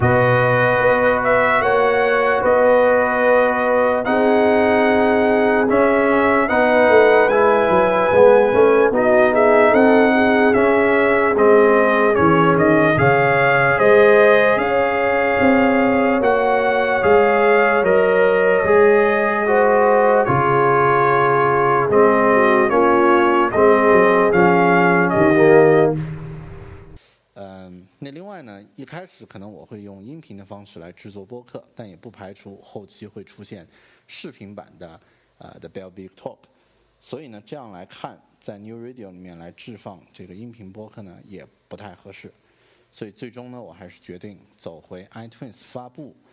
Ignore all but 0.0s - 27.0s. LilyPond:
<<
  \new Staff \with { instrumentName = "trumpet" } { \time 4/4 \tempo 4 = 74 dis''4. e''8 fis''4 dis''4~ | dis''4 fis''2 e''4 | fis''4 gis''2 dis''8 e''8 | fis''4 e''4 dis''4 cis''8 dis''8 |
f''4 dis''4 f''2 | fis''4 f''4 dis''2~ | dis''4 cis''2 dis''4 | cis''4 dis''4 f''4 dis''4 | }
  \new Staff \with { instrumentName = "horn" } { \time 4/4 b'2 cis''4 b'4~ | b'4 gis'2. | b'2. fis'8 gis'8 | a'8 gis'2.~ gis'8 |
cis''4 c''4 cis''2~ | cis''1 | c''4 gis'2~ gis'8 fis'8 | f'4 gis'2 g'4 | }
  \new Staff \with { instrumentName = "trombone" } { \time 4/4 fis'1~ | fis'4 dis'2 cis'4 | dis'4 e'4 b8 cis'8 dis'4~ | dis'4 cis'4 c'4 cis'4 |
gis'1 | fis'4 gis'4 ais'4 gis'4 | fis'4 f'2 c'4 | cis'4 c'4 cis'4~ cis'16 ais8. | }
  \new Staff \with { instrumentName = "tuba" } { \time 4/4 b,4 b4 ais4 b4~ | b4 c'2 cis'4 | b8 a8 gis8 fis8 gis8 a8 b4 | c'4 cis'4 gis4 e8 dis8 |
cis4 gis4 cis'4 c'4 | ais4 gis4 fis4 gis4~ | gis4 cis2 gis4 | ais4 gis8 fis8 f4 dis4 | }
>>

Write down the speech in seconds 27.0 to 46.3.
嗯，那另外呢，一开始可能我会用音频的方式来制作播客，但也不排除后期会出现视频版的 呃 The Bell Big Talk。所以呢，这样来看，在 New Radio 里面来置放这个音频播客呢，也不太合适。所以最终呢，我还是决定走回 iTunes 发布